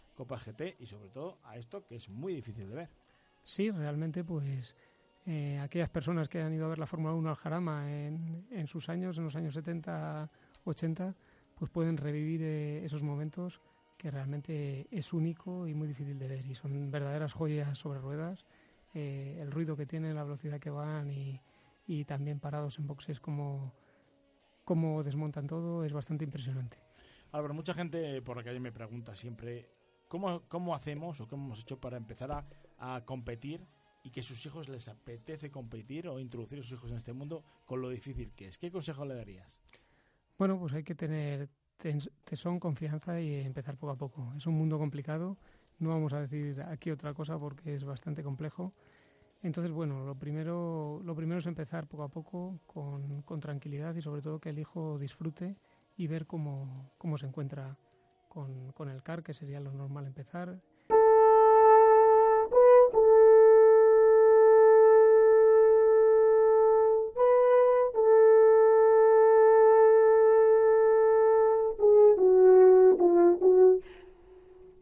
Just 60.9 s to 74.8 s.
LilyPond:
\new Staff \with { instrumentName = "horn" } { \time 4/4 \tempo 4 = 149 a'1 | b'4 a'2.~ | a'1~ | a'2.~ a'8 b'8~ |
b'4. a'2~ a'8~ | a'1~ | a'2. gis'4 | fis'2 f'4 fis'4 | }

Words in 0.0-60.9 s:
Copas GT y sobre todo a esto que es muy difícil de ver. Sí, realmente pues eh, aquellas personas que han ido a ver la Fórmula 1 al Jarama en, en, sus años, en los años 70, 80, pues pueden revivir eh, esos momentos que realmente es único y muy difícil de ver y son verdaderas joyas sobre ruedas. Eh, el ruido que tienen, la velocidad que van y, y también parados en boxes como, como desmontan todo es bastante impresionante. Álvaro, mucha gente por la calle me pregunta siempre cómo, cómo hacemos o cómo hemos hecho para empezar a, a competir y que sus hijos les apetece competir o introducir a sus hijos en este mundo con lo difícil que es. ¿Qué consejo le darías? Bueno, pues hay que tener tesón, confianza y empezar poco a poco. Es un mundo complicado, no vamos a decir aquí otra cosa porque es bastante complejo. Entonces, bueno, lo primero, lo primero es empezar poco a poco con, con tranquilidad y sobre todo que el hijo disfrute y ver cómo, cómo se encuentra con, con, el CAR, que sería lo normal empezar,